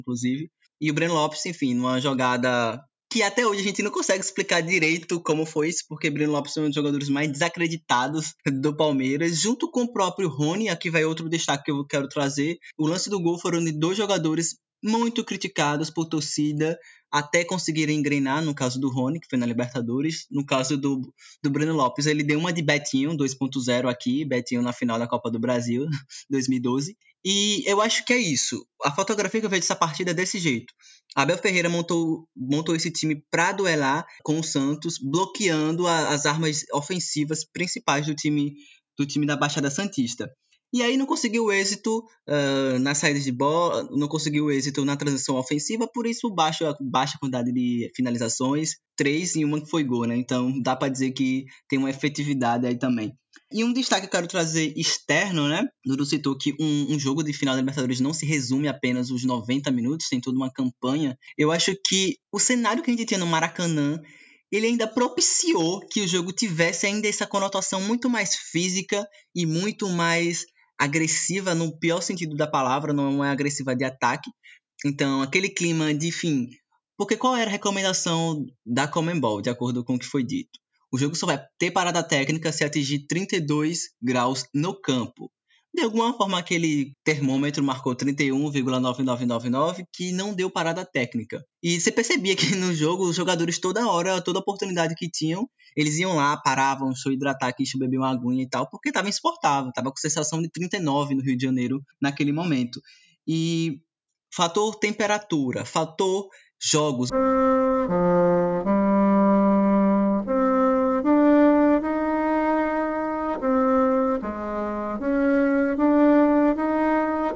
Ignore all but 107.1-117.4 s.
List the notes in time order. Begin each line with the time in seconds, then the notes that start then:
107.10 C4
107.87 F3
108.64 G3
110.26 C4
111.03 D4
111.81 D#4
113.40 C4
114.22 G#3
114.98 C#4
115.77 D4
116.56 D#4